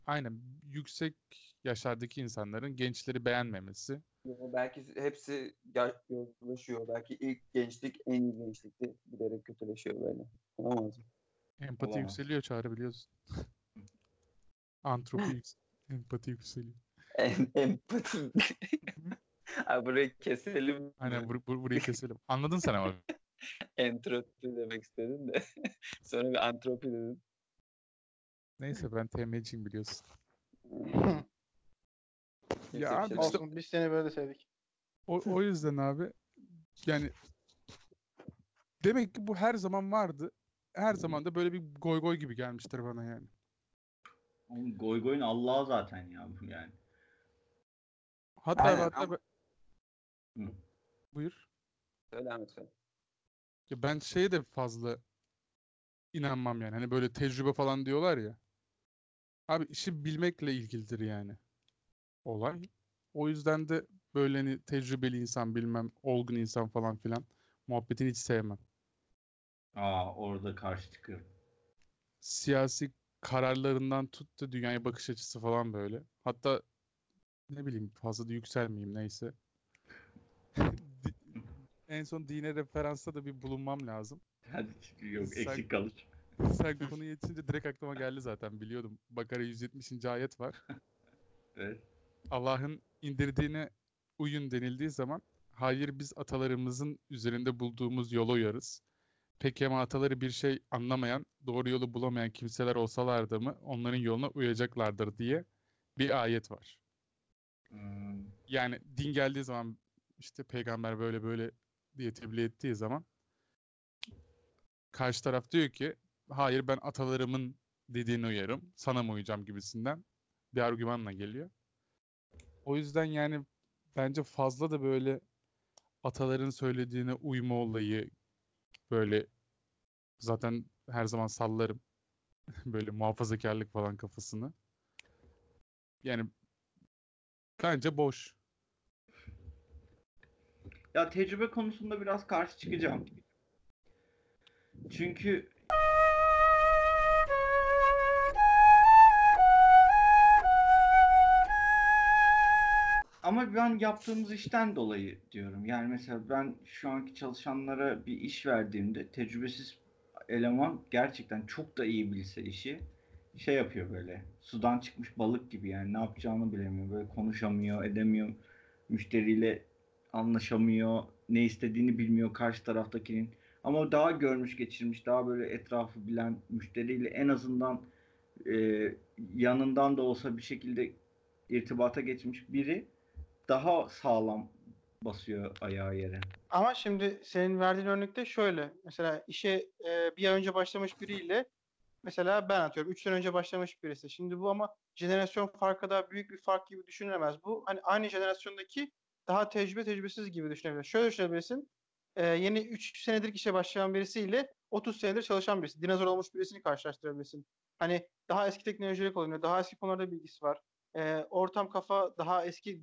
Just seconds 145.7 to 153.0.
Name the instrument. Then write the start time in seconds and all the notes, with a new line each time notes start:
flute
145.70 D#5
147.27 C#5
148.35 G#5
148.83 A5
149.09 G#5
149.36 F#5
149.88 G#5
150.42 F#5
151.47 G#5